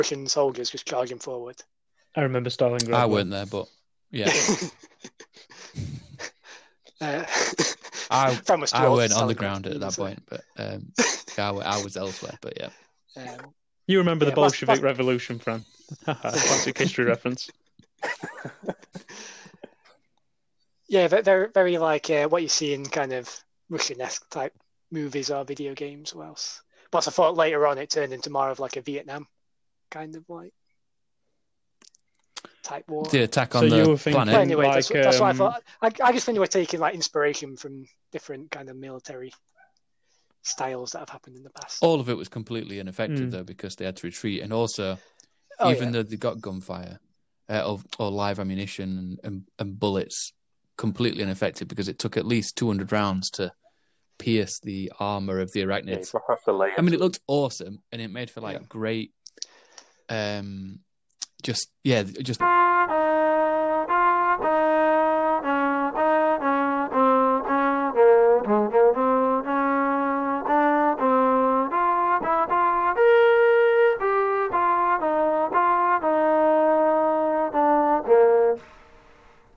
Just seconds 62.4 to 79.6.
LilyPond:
\new Staff \with { instrumentName = "trombone" } { \time 4/4 \tempo 4 = 119 f'4 dis'2 f'4 | dis'2 cis'4 dis'4 | cis'4 c'4 cis'4 ais4 | gis8 ais8 c'4 cis'2 |
d'4 c'4. f'4 e'8 | f'4 ais'2 g'4 | f'4 dis'4 f'4 dis'4~ | dis'2 d'4 ais4 | }